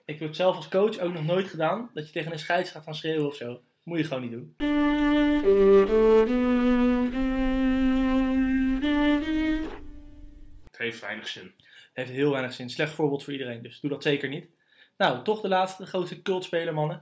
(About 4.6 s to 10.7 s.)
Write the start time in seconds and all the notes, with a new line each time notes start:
4.60 D4
5.43 G3
5.88 A3
6.26 B3
7.12 C4
8.81 D4
9.21 D#4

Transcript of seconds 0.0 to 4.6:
Ik heb het zelf als coach ook nog nooit gedaan. Dat je tegen een scheids gaat gaan schreeuwen of zo. Moet je gewoon niet doen.